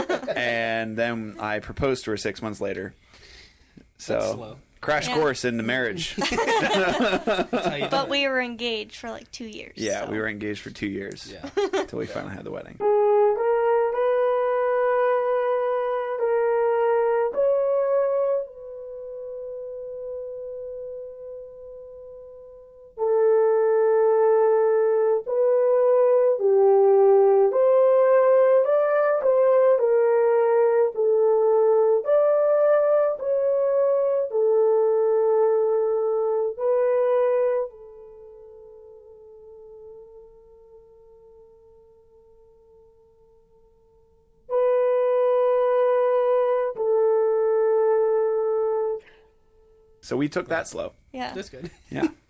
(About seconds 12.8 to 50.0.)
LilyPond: \new Staff \with { instrumentName = "horn" } { \time 4/4 \tempo 4 = 53 gis'8 ais'8 b'2 ais'4 | cis''4 b'2.~ | b'4 a'2 b'4 | g'4 c''4 d''8 c''8 ais'4 |
a'4 d''4 cis''4 a'4~ | a'4 b'4 a'2~ | a'1 | b'2 a'2 | }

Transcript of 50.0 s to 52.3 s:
So we took that slow. Yeah. that's good. Yeah.